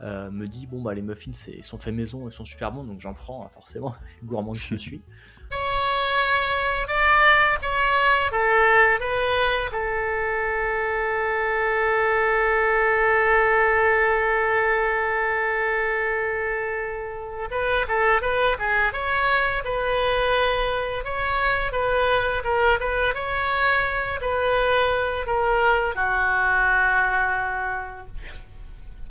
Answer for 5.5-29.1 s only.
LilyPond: \new Staff \with { instrumentName = "oboe" } { \time 4/4 \tempo 4 = 85 cis''2 d''4 cis''4 | a'4 b'4 a'2~ | a'1~ | a'1~ |
a'4 b'8 a'8 b'8 gis'8 cis''4 | b'2 cis''4 b'4 | ais'8 b'8 cis''4. b'4. | ais'4 fis'2. | }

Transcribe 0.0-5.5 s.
me dit bon bah les muffins sont faits maison, ils sont super bons, donc j'en prends forcément, gourmand que je suis.